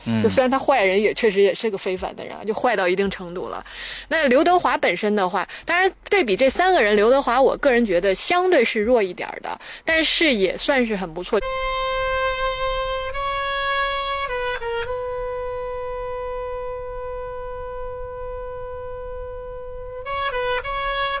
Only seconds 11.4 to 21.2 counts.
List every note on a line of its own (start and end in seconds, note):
11.41 13.13 C5
13.13 14.28 C#5
14.28 14.57 B4
14.60 14.86 A#4
14.86 20.04 B4
20.04 20.32 C#5
20.32 20.60 B4
20.63 21.20 C#5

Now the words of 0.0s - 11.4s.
就虽然他坏人，也确实也是个非凡的人，就坏到一定程度了。那刘德华本身的话，当然对比这三个人，刘德华我个人觉得相对是弱一点的，但是也算是很不错。